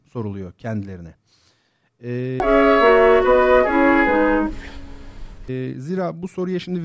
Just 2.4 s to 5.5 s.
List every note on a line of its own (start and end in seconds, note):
2.40 2.80 C#4
2.40 2.82 G#4
2.40 3.22 C#5
2.40 3.23 E5
2.80 3.21 A#3
2.80 3.65 F#4
3.23 3.65 B3
3.23 3.63 B4
3.23 3.66 D#5
3.63 4.06 C#4
3.63 4.07 E4
3.63 4.45 G#4
3.63 4.04 C#5
4.04 4.48 G#3
4.04 4.48 D#4
4.04 4.45 B4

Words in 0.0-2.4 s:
soruluyor kendilerine. E,